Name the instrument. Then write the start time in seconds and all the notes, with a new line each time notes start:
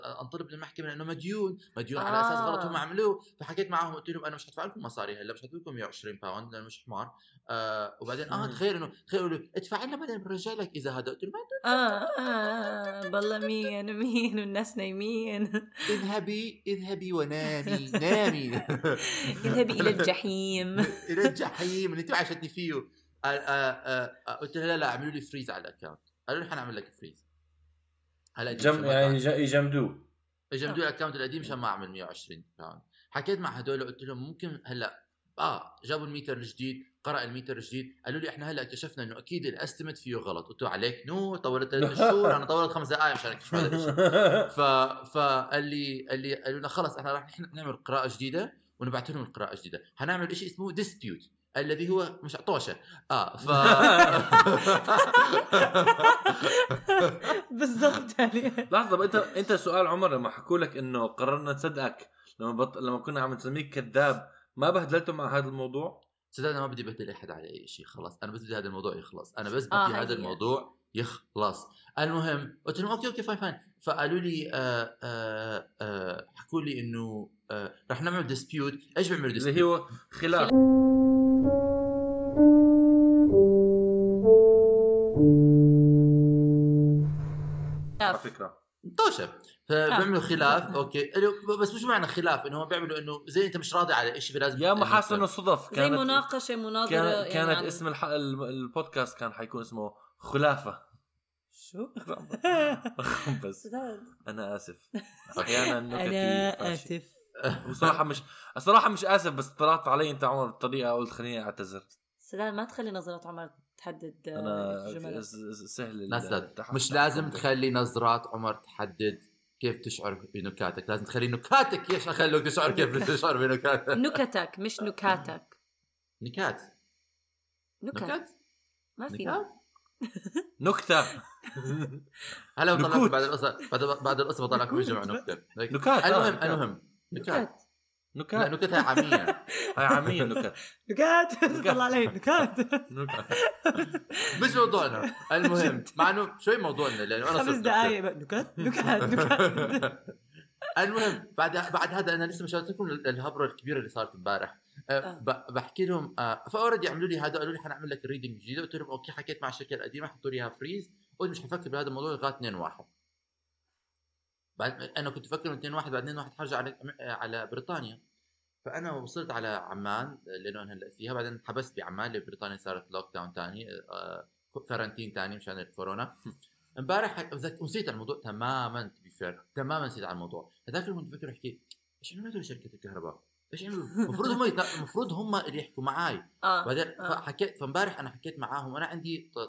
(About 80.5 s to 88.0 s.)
tuba
80.50 C4
81.43 C#4
82.35 D4
83.31 G3
84.22 A3
85.15 D3